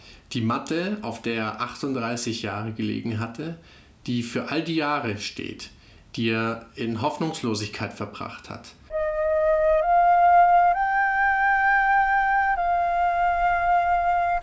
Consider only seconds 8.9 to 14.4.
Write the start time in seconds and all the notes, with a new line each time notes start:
8.90 D#5
9.81 F5
10.73 G5
12.55 F5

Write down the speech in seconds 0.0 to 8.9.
Die Matte, auf der er 38 Jahre gelegen hatte, die für all die Jahre steht, die er in Hoffnungslosigkeit verbracht hat,